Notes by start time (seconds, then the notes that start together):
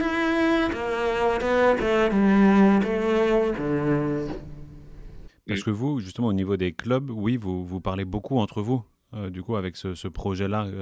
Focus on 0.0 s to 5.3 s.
0.00 E4
0.72 A#3
1.40 B3
1.80 A3
2.10 G3
2.83 A3
3.57 D3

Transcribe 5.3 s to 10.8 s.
Parce que vous, justement, au niveau des clubs, oui, vous, vous parlez beaucoup entre vous du coup, avec ce, projet-là,